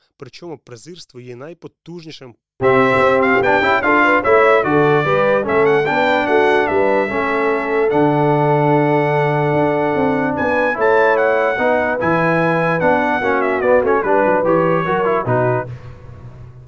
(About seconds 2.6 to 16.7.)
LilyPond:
<<
  \new Staff \with { instrumentName = "trumpet" } { \time 4/4 \tempo 4 = 147 e''4. f''8 g''4 f''4 | e''4 d''2 e''8 fis''8 | g''4 fis''4 e''2~ | e''4 fis''2.~ |
fis''2. gis''4 | a''4 fis''2 gis''4~ | gis''4 fis''4. e''8 d''8 cis''8 | b'4 cis''2 b'4 | }
  \new Staff \with { instrumentName = "horn" } { \time 4/4 g'2. a'8 b'8 | cis''4 a'4 b'4 a'4 | b'4 fis'4 b'4 a'4~ | a'1~ |
a'2. b'4 | cis''2 b'2~ | b'2 fis'2 | b'2 ais'4 fis'4 | }
  \new Staff \with { instrumentName = "trombone" } { \time 4/4 c'2 d'8 e'8 f'4 | e'4 fis'4 g'4 cis'4 | d'2. cis'4~ | cis'4 d'2.~ |
d'1 | e'2 dis'4 e'4~ | e'4 d'4 cis'4 b8 cis'8 | d'4 g'4 fis'8 e'8 dis'4 | }
  \new Staff \with { instrumentName = "tuba" } { \time 4/4 c4 c'4 b8 cis'8 d'4 | a4 d4 g4 a4 | b4 a4 g4 a4~ | a4 d2.~ |
d4 d'4 c'4 b4 | a2 b4 e4~ | e4 b4 ais4 b8 a8 | g8 fis8 e4 fis4 b,4 | }
>>